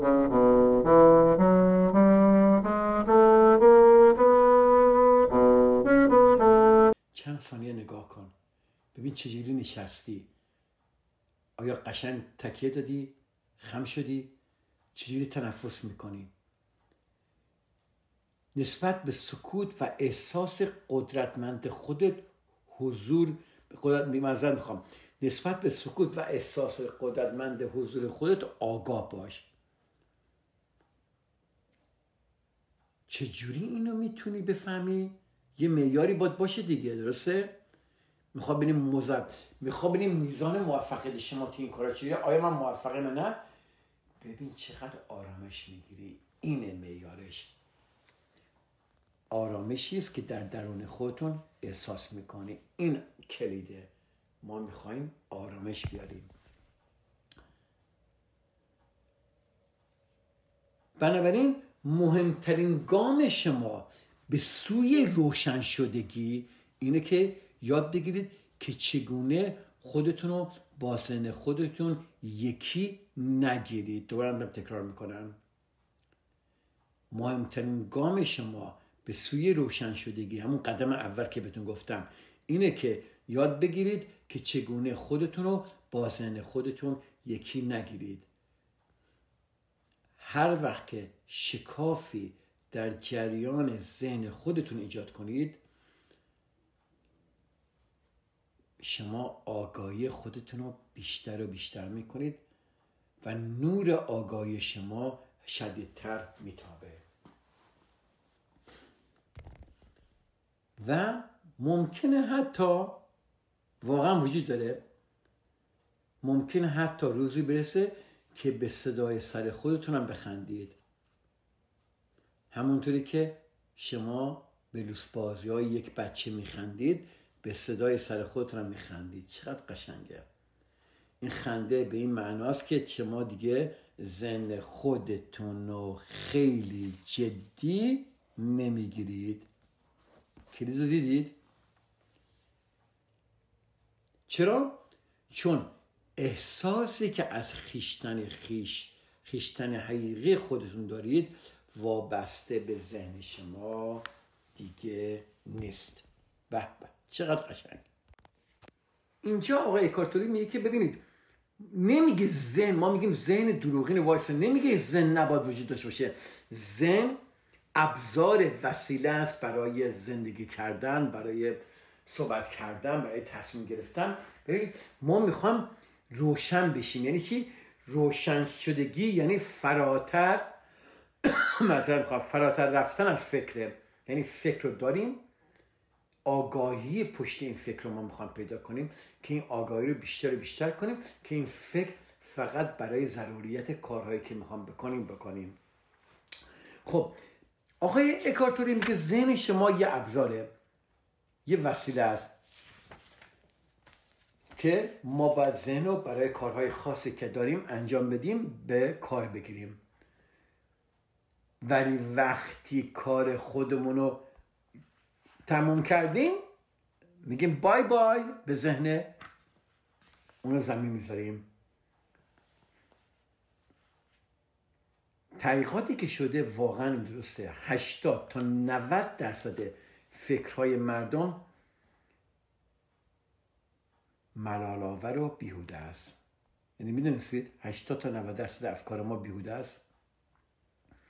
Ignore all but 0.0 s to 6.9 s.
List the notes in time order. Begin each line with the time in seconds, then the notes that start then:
0.00 C#3
0.29 B2
0.83 E3
1.37 F#3
1.92 G3
2.62 G#3
3.06 A3
3.59 A#3
4.16 B3
5.29 B2
5.84 C#4
6.09 B3
6.38 A3